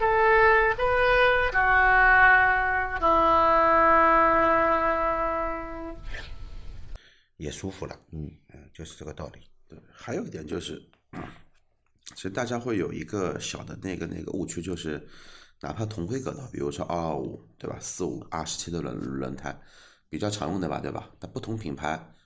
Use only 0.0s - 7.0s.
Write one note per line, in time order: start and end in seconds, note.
0.00 0.74 A4
0.78 1.52 B4
1.52 3.00 F#4
3.00 5.96 E4